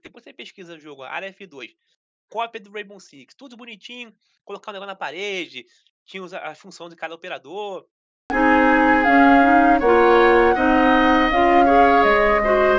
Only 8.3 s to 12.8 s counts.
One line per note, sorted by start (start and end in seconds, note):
8.30 9.06 C4
8.30 9.05 D#4
8.30 9.79 G#4
8.30 9.04 G#5
9.04 9.42 C#4
9.04 9.80 C#4
9.04 9.79 F5
9.42 9.80 D#4
9.79 10.55 A#3
9.79 10.54 C#5
9.79 11.29 F#5
9.85 10.55 F4
10.55 11.30 C4
10.55 11.30 D#4
10.55 11.65 D#5
11.30 12.04 C#4
11.30 11.66 F4
11.30 12.03 F5
11.65 12.41 G#4
11.65 12.40 C#5
12.03 12.78 G#3
12.03 12.78 D#5
12.43 12.78 F#4
12.43 12.78 C5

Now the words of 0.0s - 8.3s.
Depois você pesquisa o jogo, área F2. Cópia do Rainbow Six. Tudo bonitinho, colocar o negócio na parede, tinha a função de cada operador.